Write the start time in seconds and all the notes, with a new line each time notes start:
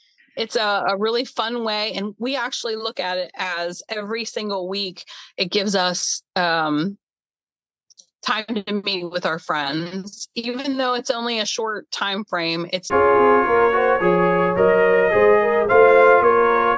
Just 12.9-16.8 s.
12.90 C#4 F4 G#4 C#5
13.17 C4
13.45 A#3 A#4
13.72 F#4 C5
14.00 F3 G#4 C#5
14.56 F#3 A#4 D#5
15.10 G#3 G#4 C5
15.41 A#4
15.67 A3 F4 C5 F5
16.21 A#3 A#4 C#5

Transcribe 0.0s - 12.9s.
It's a, a really fun way. And we actually look at it as every single week, it gives us, um, time to meet with our friends even though it's only a short time frame it's